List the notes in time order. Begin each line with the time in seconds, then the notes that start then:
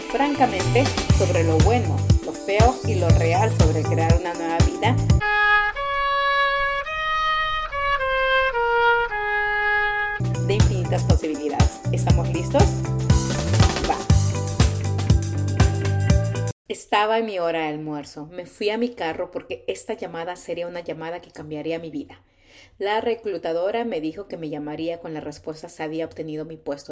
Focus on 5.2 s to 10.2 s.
5.20 G#4
5.75 C#5
6.84 D#5
7.71 C#5
7.99 C5
8.52 A#4
9.09 G#4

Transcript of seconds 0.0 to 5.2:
francamente sobre lo bueno, lo feo y lo real sobre crear una nueva vida